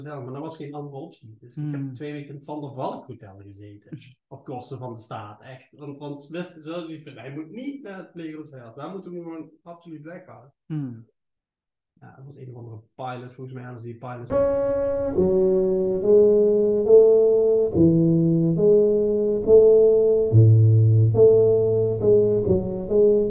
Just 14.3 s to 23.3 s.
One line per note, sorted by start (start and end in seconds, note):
14.30 15.14 C#4
15.16 16.01 F#3
16.01 16.85 G#3
16.85 17.71 A3
17.74 18.56 E3
18.56 19.42 G#3
19.45 20.31 A3
20.31 21.14 A2
21.14 21.99 A3
22.00 22.43 G#3
22.47 22.89 F#3
22.89 23.30 G#3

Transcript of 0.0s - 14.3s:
Hels, maar dat was geen andere optie. Dus Hmm. ik heb twee weken in het Van der Valk Hotel gezeten. op kosten van de staat, echt. Want, want ze wisten zo niet van, hij moet niet naar het leger des Hels. Daar moeten we gewoon absoluut weghalen. Hmm. Ja, dat was een of andere pilot, volgens mij hadden ze die pilot